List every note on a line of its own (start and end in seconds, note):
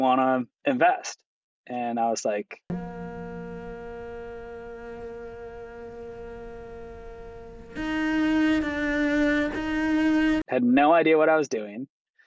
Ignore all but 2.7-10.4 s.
2.70 7.76 A#3
7.76 8.62 D#4
8.62 9.50 D4
9.54 10.42 D#4